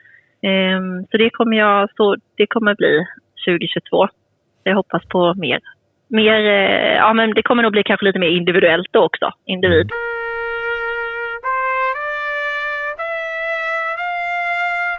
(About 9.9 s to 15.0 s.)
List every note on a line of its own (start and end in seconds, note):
9.90 11.42 A#4
11.43 11.93 C5
11.93 12.95 D5
12.97 13.97 E5
13.97 14.98 F5